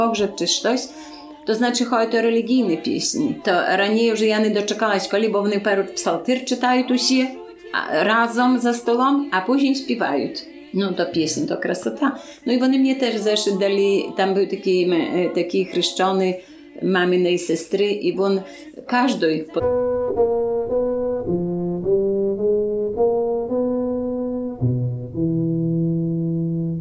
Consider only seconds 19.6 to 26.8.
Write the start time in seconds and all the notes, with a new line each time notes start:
19.60 B3
20.15 A#3
20.69 B3
21.27 F3
21.83 G3
22.37 G#3
22.96 A#3
23.48 B3
24.61 B2
25.14 E3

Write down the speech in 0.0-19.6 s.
pogrzeb czy coś, to znaczy chodzi o religijne pieśni. To raniej już ja nie doczekałaś koli, bo one paru psaltyr czytają tu się razem za stołem, a później śpiewają. No to pieśń, to krasota. No i one mnie też zeszły dali, tam był taki, e, taki chryszczony maminej sestry i on każdy